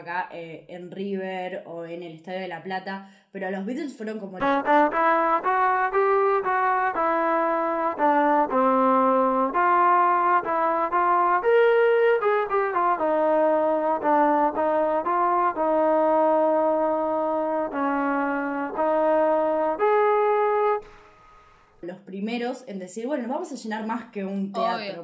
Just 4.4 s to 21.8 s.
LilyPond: \new Staff \with { instrumentName = "trombone" } { \time 4/4 \tempo 4 = 117 cis'8 d'8 e'4 fis'4 g'4 | fis'4 e'2 d'4 | c'2 f'4.~ f'16 e'16~ | e'8. f'4 ais'4. gis'8 g'16~ |
g'16 f'8 dis'2 d'4 dis'16~ | dis'8. f'4 dis'2~ dis'16~ | dis'2 cis'2 | dis'2 gis'2 | }